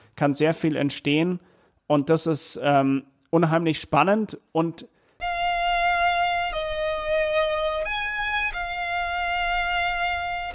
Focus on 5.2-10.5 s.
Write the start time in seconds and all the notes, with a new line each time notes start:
5.20 F5
6.52 D#5
7.85 G#5
8.53 F5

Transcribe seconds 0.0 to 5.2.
kann sehr viel entstehen. Und das ist ähm, unheimlich spannend und